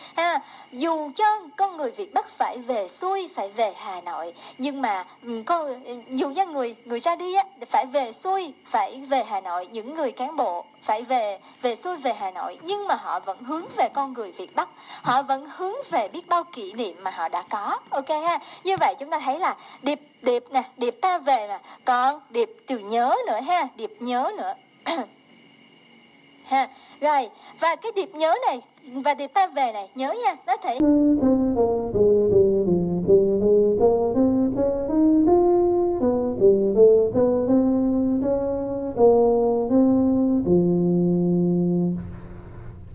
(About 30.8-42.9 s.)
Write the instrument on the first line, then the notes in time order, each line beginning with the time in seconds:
tuba
30.80 D4
31.20 C4
31.55 A#3
31.93 G#3
32.31 G3
32.66 F3
33.06 G3
33.40 G#3
33.79 A#3
34.14 C4
34.55 C#4
34.88 D#4
35.26 F4
36.00 B3
36.39 G3
36.74 A3
37.14 B3
37.47 C4
38.21 C#4
38.96 A#3
39.69 C4
40.45 F3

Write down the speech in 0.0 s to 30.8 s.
Ha, dù cho con người Việt Bắc phải về xuôi, phải về Hà Nội, nhưng mà ừ, con, dù cho người người ra đi á, phải về xuôi, phải về Hà Nội, những người cán bộ phải về về xuôi về Hà Nội, nhưng mà họ vẫn hướng về con người Việt Bắc. Họ vẫn hướng về biết bao kỷ niệm mà họ đã có, ok ha? Như vậy chúng ta thấy là điệp điệp nè, điệp ta về nè, còn điệp từ nhớ nữa ha, điệp nhớ nữa. Ha, rồi, và cái điệp nhớ này, và điệp ta về này, nhớ nha, nó thể